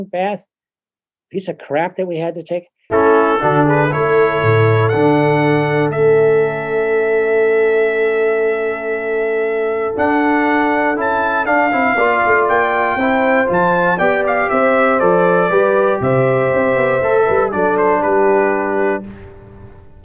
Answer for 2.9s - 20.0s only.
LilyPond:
<<
  \new Staff \with { instrumentName = "trumpet" } { \time 4/4 \tempo 4 = 119 a'4. b'8 cis''2 | fis''2 e''2~ | e''1~ | e''2 fis''2 |
a''4 f''2 g''4~ | g''4 a''4 g''8 f''8 e''4 | d''2 e''2~ | e''4 d''8 c''8 b'2 | }
  \new Staff \with { instrumentName = "horn" } { \time 4/4 e'4 fis'8 gis'8 a'2~ | a'1~ | a'1~ | a'1~ |
a'2 d''2 | c''2 d''4 c''4~ | c''4 b'4 c''2~ | c''8 b'8 a'4 g'2 | }
  \new Staff \with { instrumentName = "trombone" } { \time 4/4 cis'4 d'4 e'2 | d'2 cis'2~ | cis'1~ | cis'2 d'2 |
e'4 d'8 e'8 f'2 | e'4 f'4 g'2 | a'4 g'2. | a'4 d'2. | }
  \new Staff \with { instrumentName = "tuba" } { \time 4/4 a4 d4 a4 a,4 | d2 a2~ | a1~ | a2 d'2 |
cis'4 d'8 c'8 ais8 a8 ais4 | c'4 f4 b4 c'4 | f4 g4 c4 c'8 b8 | a8 g8 fis4 g2 | }
>>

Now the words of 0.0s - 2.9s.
bath piece of crap that we had to take?